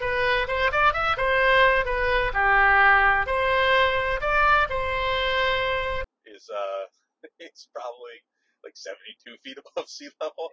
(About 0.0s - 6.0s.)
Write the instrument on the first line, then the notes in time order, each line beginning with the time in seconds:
oboe
0.00 B4
0.47 C5
0.72 D5
0.93 E5
1.17 C5
1.85 B4
2.33 G4
3.26 C5
4.20 D5
4.69 C5